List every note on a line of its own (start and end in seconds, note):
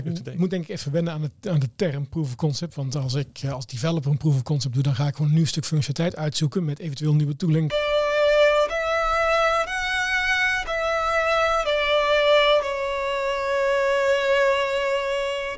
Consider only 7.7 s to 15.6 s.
7.70 8.68 D5
8.69 9.66 E5
9.66 10.65 F#5
10.67 11.65 E5
11.65 12.62 D5
12.62 15.57 C#5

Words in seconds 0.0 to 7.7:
Ik moet denk ik even wennen aan, het, aan de term proof of concept. Want als ik eh, als developer een proof of concept doe, dan ga ik gewoon een nieuw stuk functionaliteit uitzoeken met eventueel nieuwe tooling.